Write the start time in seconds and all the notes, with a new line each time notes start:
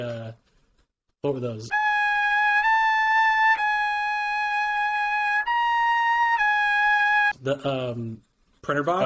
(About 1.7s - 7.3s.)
1.70 G#5
2.63 A5
3.57 G#5
5.45 A#5
6.38 G#5